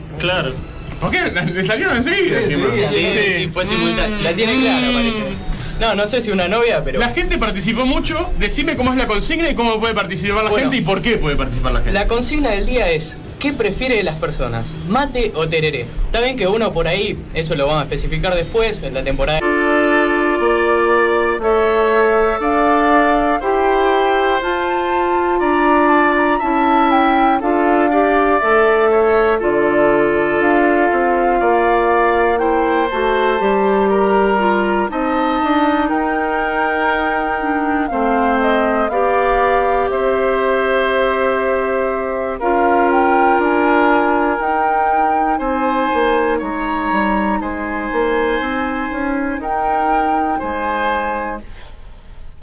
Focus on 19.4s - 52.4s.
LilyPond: <<
  \new Staff \with { instrumentName = "flute" } { \time 4/4 \tempo 4 = 60 d''2 e''4 f''4 | g''4 a''4 ais''8 a''16 ais''16 a''8 g''8 | f''4 e''4 d''4 f''4~ | f''4 g''8 a''4 ais''4 a''8~ |
a''8 g''2 f''8 dis''8 f''8~ | f''8 e''2~ e''8 f''8 g''8 | gis''4 g''4 gis''4 ais''4 | gis''2 g''4 gis''4 | }
  \new Staff \with { instrumentName = "oboe" } { \time 4/4 a'4 d''4 cis''4 d''4 | c''2 d''4 e''4 | a'8 d''4 cis''8 a'2 | d''4 c''4. ais'4 dis''8~ |
dis''8 ais'2 c''4 d''8~ | d''8 c''2~ c''8 ais'4~ | ais'2 c''4 cis''4 | c''2 ais'4 c''4 | }
  \new Staff \with { instrumentName = "clarinet" } { \time 4/4 f'2 a'2 | g'4 f'2 e'4 | f'8 g'8 a'4 f'2~ | f'4 e'8 fis'8 g'4 f'8 dis'8~ |
dis'2 d'8 c'4 g'8~ | g'2. f'4~ | f'4 dis'2.~ | dis'1 | }
  \new Staff \with { instrumentName = "bassoon" } { \time 4/4 d'4 ais4 a4 d'4 | e'4 f'4 d'4 cis'4 | d'4 a4 d4 d'8 c'8 | ais4. a8 g4. c'8 |
d'8 dis'2 a4 b8~ | b8 c'2~ c'8 cis'4 | d'4 dis'4 c'8 ais8 gis8 g8 | gis8 ais8 c'8 cis'8 dis'4 gis4 | }
>>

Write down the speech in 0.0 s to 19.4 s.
Claro. ¿Por qué? Le salieron enseguida, Sí, sí, Sí, sí, sí, fue simultáneo. La tiene clara, parece. No, no sé si una novia, pero La gente participó mucho. Decime cómo es la consigna y cómo puede participar la Bueno. gente y por qué puede participar la gente. la consigna del día es ¿qué prefiere de las personas? ¿Mate o tereré? Está bien que uno por ahí, eso lo vamos a especificar después, en la temporada